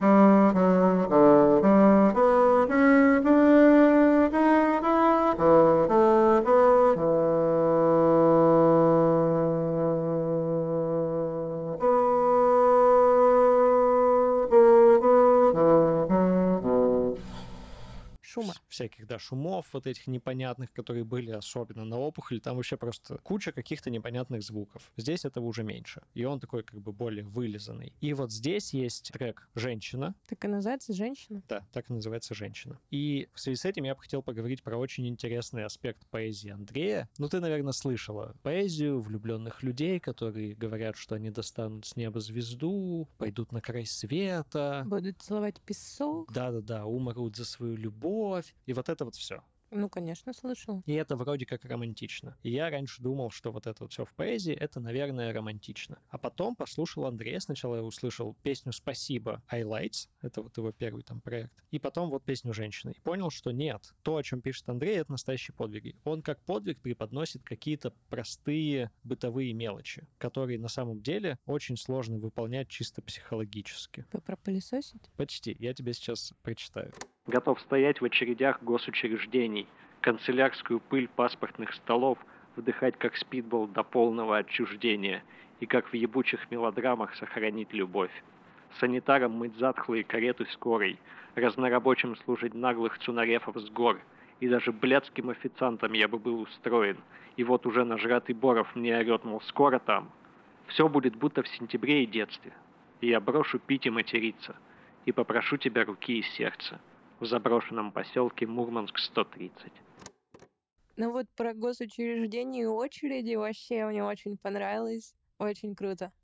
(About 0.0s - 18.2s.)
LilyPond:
\new Staff \with { instrumentName = "bassoon" } { \time 4/4 \tempo 4 = 112 g4 fis4 d4 g4 | b4 cis'4 d'2 | dis'4 e'4 e4 a4 | b4 e2.~ |
e1~ | e2 b2~ | b2. ais4 | b4 e4 fis4 b,4 | }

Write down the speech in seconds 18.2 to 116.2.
Шума. Всяких, да, шумов вот этих непонятных, которые были особенно на опухоли. Там вообще просто куча каких-то непонятных звуков. Здесь этого уже меньше. И он такой как бы более вылизанный. И вот здесь есть трек «Женщина». Так и называется «Женщина». Да, так и называется «Женщина». И в связи с этим я бы хотел поговорить про очень интересный аспект поэзии Андрея. Ну, ты, наверное, слышала поэзию влюбленных людей, которые говорят, что они достанут с неба звезду, пойдут на край света, Будут целовать песок. да-да-да, умрут за свою любовь, и вот это вот все. Ну, конечно, слышала. И это вроде как романтично. И я раньше думал, что вот это вот все в поэзии, это, наверное, романтично. А потом послушал Андрея. Сначала я услышал песню «Спасибо» Highlights, это вот его первый там проект. И потом вот песню «Женщина». И понял, что нет. То, о чем пишет Андрей, это настоящие подвиги. Он как подвиг преподносит какие-то простые бытовые мелочи, которые на самом деле очень сложно выполнять чисто психологически. Вы пропылесосить? Почти. Я тебе сейчас прочитаю. Готов стоять в очередях госучреждений, канцелярскую пыль паспортных столов вдыхать как спидбол до полного отчуждения и как в ебучих мелодрамах сохранить любовь. Санитарам мыть затхлые кареты скорой, разнорабочим служить наглых цунарефов с гор, и даже блядским официантом я бы был устроен. И вот уже нажратый Боров мне орет, мол, скоро там. Все будет будто в сентябре и детстве. И я брошу пить и материться. И попрошу тебя руки и сердца. В заброшенном поселке Мурманск 130. Ну вот про госучреждения и очереди вообще мне очень понравилось. Очень круто.